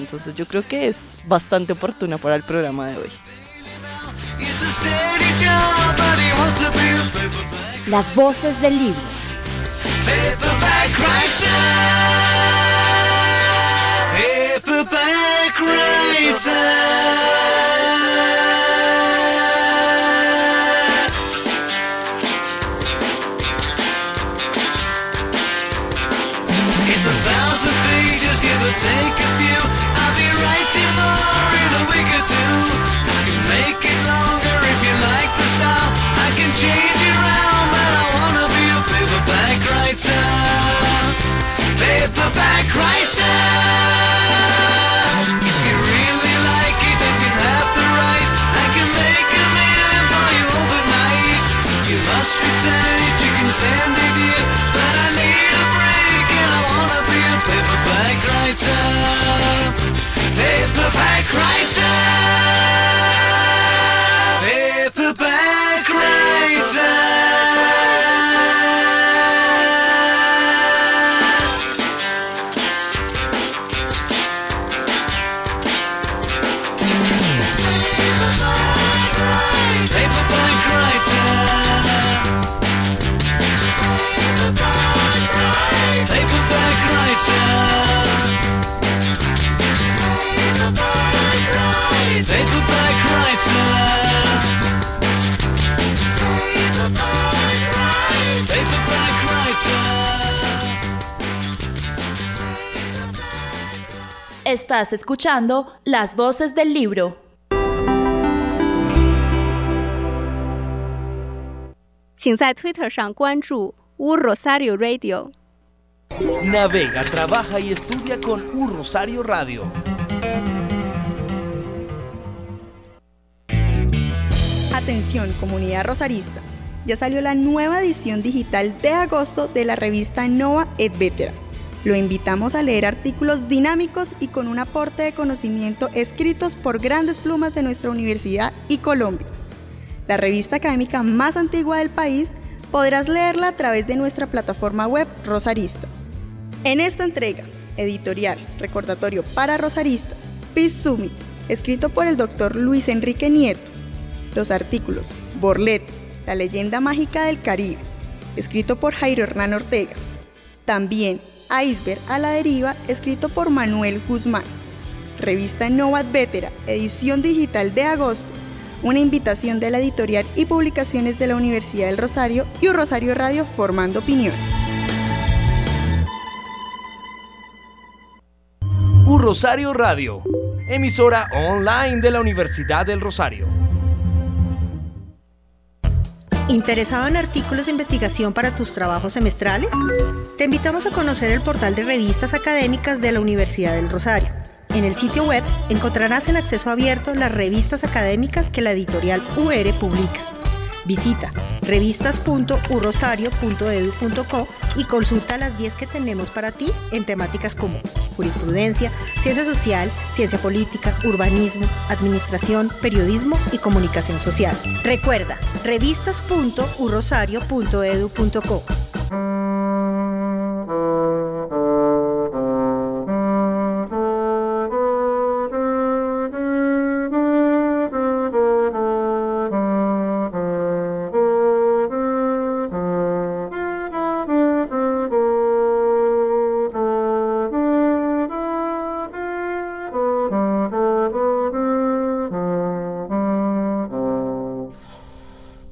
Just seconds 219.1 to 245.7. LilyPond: \new Staff \with { instrumentName = "bassoon" } { \time 4/4 \tempo 4 = 75 g2 e4 d4 | c4 g4 a4 b4 | c'4 cis'4 d'4 c'8 ais8 | a4 g4 f4 ais4 |
c'4 f4 f'8 e'8 d'8 c'8 | ais2 a4 d'4 | e'4 f'4 b8 g8 a8 b8 | c'4 f4 g4 c4 | }